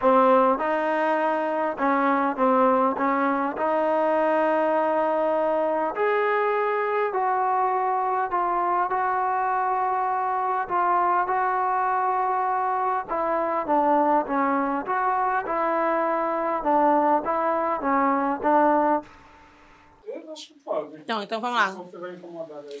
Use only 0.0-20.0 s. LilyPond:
\new Staff \with { instrumentName = "trombone" } { \time 4/4 \tempo 4 = 101 c'4 dis'2 cis'4 | c'4 cis'4 dis'2~ | dis'2 gis'2 | fis'2 f'4 fis'4~ |
fis'2 f'4 fis'4~ | fis'2 e'4 d'4 | cis'4 fis'4 e'2 | d'4 e'4 cis'4 d'4 | }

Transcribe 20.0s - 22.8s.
Eu acho que pode. Então, então vamos lá. Você vai incomodar